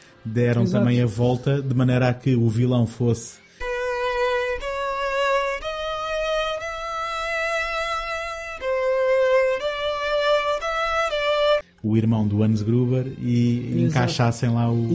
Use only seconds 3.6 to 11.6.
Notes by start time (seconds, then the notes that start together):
3.60 B4
4.60 C#5
5.61 D#5
6.60 E5
8.60 C5
9.60 D5
10.60 E5
11.10 D5